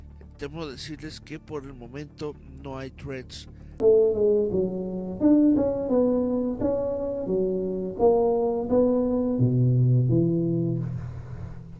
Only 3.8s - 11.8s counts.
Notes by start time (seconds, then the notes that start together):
3.80 A3
4.14 G#3
4.51 F#3
5.20 D4
5.56 C#4
5.89 B3
6.60 C#4
7.26 F#3
7.99 A#3
8.69 B3
9.39 B2
10.09 E3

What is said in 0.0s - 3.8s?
temo decirles que por el momento no hay threads